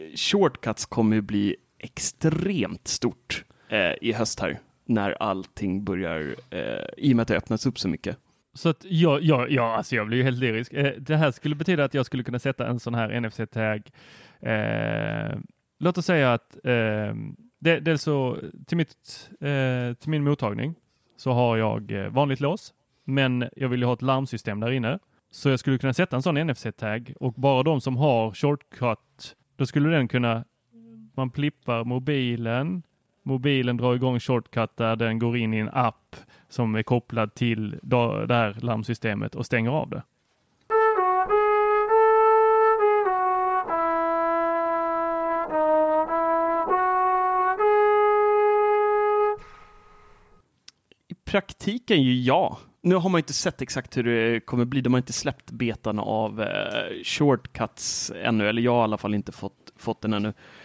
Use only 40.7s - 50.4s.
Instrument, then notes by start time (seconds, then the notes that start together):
trombone
40.70 A4
40.96 F#4
41.28 G#4
41.88 A4
42.78 G#4
43.05 F#4
43.69 E4
45.49 D#4
46.07 E4
46.69 F#4
47.58 G#4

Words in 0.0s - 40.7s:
shortcuts kommer ju bli extremt stort eh, i höst här. när allting börjar, eh, i och med att det öppnas upp så mycket. Så att jag, jag, jag, alltså jag blir ju helt lyrisk. Eh, det här skulle betyda att jag skulle kunna sätta en sån här NFC-tag. Eh, låt oss säga att eh, det, dels så till, mitt, eh, till min mottagning så har jag eh, vanligt lås, men jag vill ju ha ett larmsystem där inne. Så jag skulle kunna sätta en sån NFC-tag och bara de som har shortcut, då skulle den kunna, man plippar mobilen, mobilen drar igång shortcut där den går in i en app som är kopplad till det här larmsystemet och stänger av det.